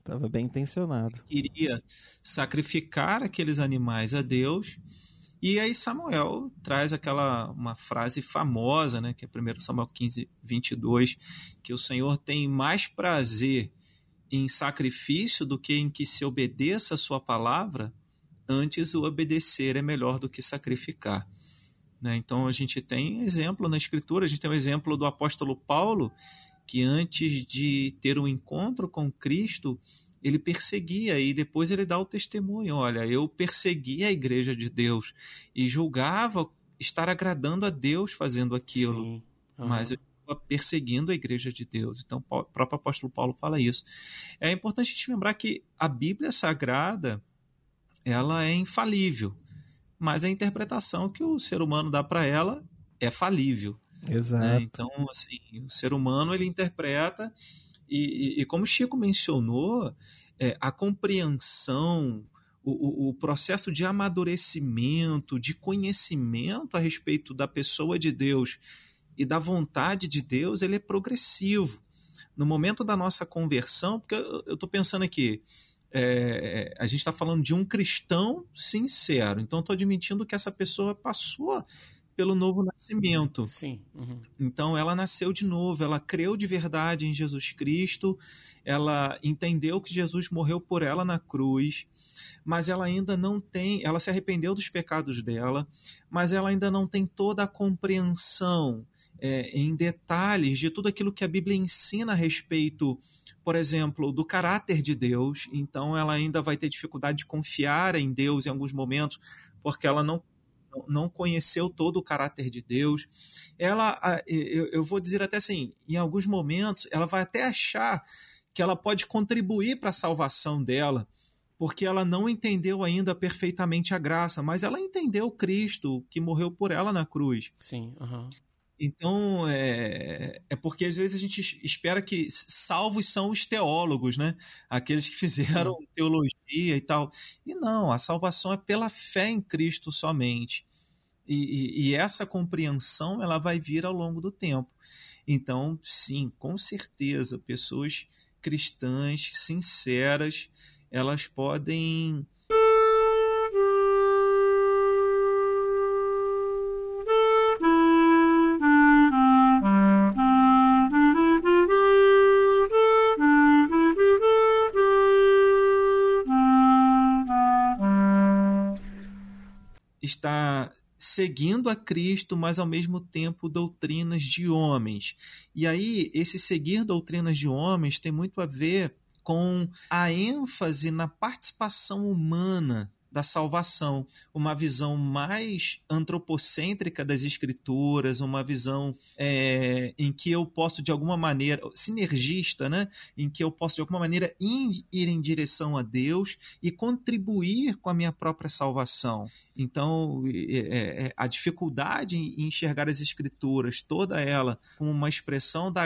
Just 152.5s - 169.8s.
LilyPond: \new Staff \with { instrumentName = "clarinet" } { \time 4/4 \tempo 4 = 118 a'2 g'2~ | g'1~ | g'4 a'4 e'2 | d'4 c'4 g4 c'4~ |
c'8 d'8 e'8 f'8 g'2 | a'4 d'4 e'8 g'8 a'4 | g'2. c'4~ | c'4 b4 g2 | }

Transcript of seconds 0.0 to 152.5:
Estava bem intencionado. Queria sacrificar aqueles animais a Deus. E aí Samuel traz aquela uma frase famosa, né, que é 1 Samuel 15, 22, que o Senhor tem mais prazer em sacrifício do que em que se obedeça a sua palavra, antes o obedecer é melhor do que sacrificar. Né? Então a gente tem exemplo na Escritura, a gente tem o um exemplo do apóstolo Paulo, que antes de ter um encontro com Cristo, ele perseguia e depois ele dá o testemunho: olha, eu persegui a igreja de Deus e julgava estar agradando a Deus fazendo aquilo, uhum. mas eu estava perseguindo a igreja de Deus. Então o próprio apóstolo Paulo fala isso. É importante a gente lembrar que a Bíblia Sagrada ela é infalível mas a interpretação que o ser humano dá para ela é falível. Né? Exato. Né? Então, assim, o ser humano ele interpreta e, e, e como Chico mencionou, é, a compreensão, o, o, processo de amadurecimento, de conhecimento a respeito da pessoa de Deus e da vontade de Deus, ele é progressivo. No momento da nossa conversão, porque eu estou pensando aqui, é, a gente está falando de um cristão sincero. Então, estou admitindo que essa pessoa passou pelo novo nascimento. Sim. Uhum. Então, ela nasceu de novo, ela creu de verdade em Jesus Cristo, ela entendeu que Jesus morreu por ela na cruz, mas ela ainda não tem, ela se arrependeu dos pecados dela, mas ela ainda não tem toda a compreensão é, em detalhes de tudo aquilo que a Bíblia ensina a respeito por exemplo, do caráter de Deus, então ela ainda vai ter dificuldade de confiar em Deus em alguns momentos, porque ela não, não conheceu todo o caráter de Deus. Ela, eu vou dizer até assim, em alguns momentos, ela vai até achar que ela pode contribuir para a salvação dela, porque ela não entendeu ainda perfeitamente a graça, mas ela entendeu Cristo que morreu por ela na cruz. Sim, uhum. Então, é, é porque às vezes a gente espera que salvos são os teólogos, né? Aqueles que fizeram teologia e tal. E não, a salvação é pela fé em Cristo somente. E, e, e essa compreensão ela vai vir ao longo do tempo. Então, sim, com certeza, pessoas cristãs, sinceras, elas podem